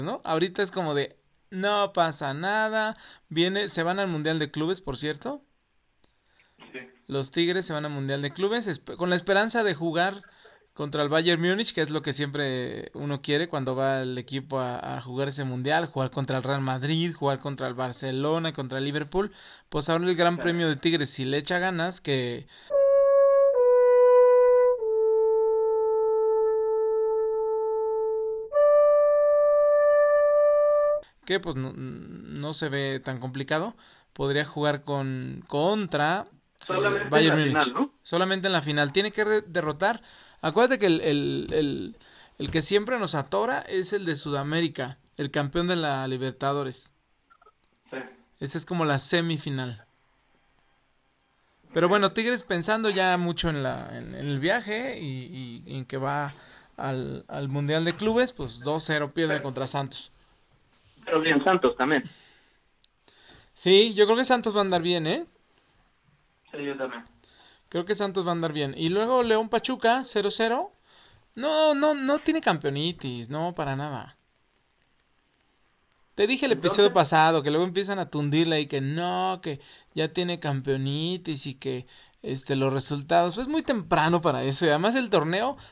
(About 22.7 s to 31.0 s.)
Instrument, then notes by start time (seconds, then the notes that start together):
horn
22.70 C#5
23.54 B4
24.78 A4
28.51 D5